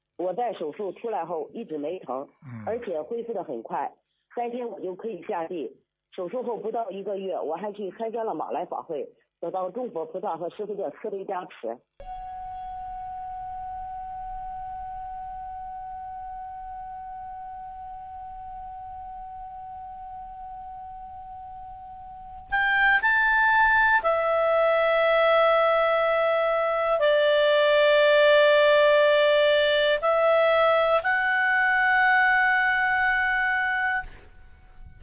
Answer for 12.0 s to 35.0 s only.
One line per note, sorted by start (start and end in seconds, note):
12.00 22.50 F#5
22.50 23.00 G5
23.01 24.01 A5
24.02 26.99 E5
26.99 29.99 D5
30.01 31.01 E5
31.02 34.02 F#5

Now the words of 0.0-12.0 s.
我在手术出来后一直没疼，而且恢复的很快，三天我就可以下地。手术后不到一个月，我还去参加了马来法会，得到众佛菩萨和师傅的慈悲加持。